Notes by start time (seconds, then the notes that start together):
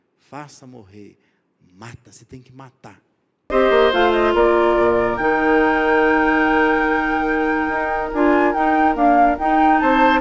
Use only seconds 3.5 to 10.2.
3.50 C4 G4 C5 D#5
3.70 A#3
3.92 A3 F4 F5
4.12 D#5
4.34 A#3 A#4 D5
4.77 A#2
5.17 D#3 D#4 G5
7.68 D#4
8.12 D4 F4 G#5
8.53 D#4 G5
8.94 A#3 D4 F5
9.38 D#4 G5
9.79 C4 C5 A5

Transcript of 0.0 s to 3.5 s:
faça morrer, mata, você tem que matar.